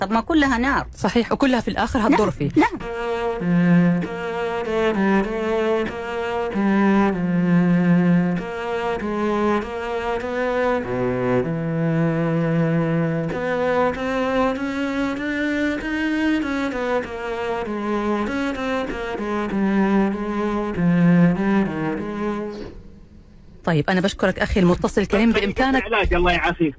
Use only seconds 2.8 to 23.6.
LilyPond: \new Staff \with { instrumentName = "cello" } { \time 4/4 \tempo 4 = 97 ais4 f4 ais4 a8 g8 | a4 ais4 g4 f4~ | f4 ais4 gis4 ais4 | b4 b,4 e2~ |
e4 b4 c'4 cis'4 | d'4 dis'4 cis'8 b8 ais4 | gis4 cis'8 c'8 ais8 gis8 g4 | gis4 f4 g8 dis8 gis4 | }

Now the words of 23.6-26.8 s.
طيب أنا بشكرك أخي المتصل الكريم بإمكانك. العلاج الله يعافيك.